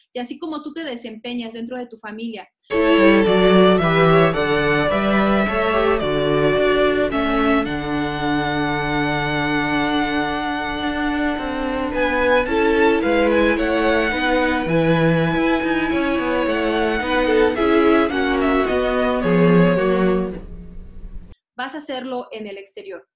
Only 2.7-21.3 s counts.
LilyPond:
<<
  \new Staff \with { instrumentName = "violin" } { \time 4/4 \tempo 4 = 109 cis''4 d''4 e''4 fis''4 | e''2 d''2 | e''4 fis''2.~ | fis''1~ |
fis''8. gis''4 a''4 f''8 gis''8 fis''16~ | fis''4.~ fis''16 gis''2~ gis''16~ | gis''4 fis''2 e''4 | fis''8 e''8 dis''4 cis''2 | }
  \new Staff \with { instrumentName = "violin" } { \time 4/4 a'2 b'8 cis''8 d''4~ | d''4 cis''4 a'2~ | a'1~ | a'1~ |
a'8. b'4 a'4 b'4 cis''16~ | cis''8. b'2.~ b'16 | cis''2 b'8 a'8 gis'4 | fis'2 gis'4 fis'4 | }
  \new Staff \with { instrumentName = "viola" } { \time 4/4 e'4 fis'4 g'4 a'4 | b'4 a'8 g'8 fis'2 | cis'4 d'2.~ | d'1~ |
d'4.~ d'16 e'2~ e'16~ | e'8. dis'4 e'2~ e'16~ | e'2 dis'4 e'4 | cis'4 b2 ais4 | }
  \new Staff \with { instrumentName = "cello" } { \time 4/4 a8 g8 fis4 e4 d4 | g4 a4 d4 d'4 | a4 d2.~ | d2~ d8. d'4 c'16~ |
c'8. b4 cis'4 gis4 a16~ | a8. b4 e4~ e16 e'8 dis'8 | cis'8 b8 a4 b4 cis'4 | ais4 b4 f4 fis4 | }
>>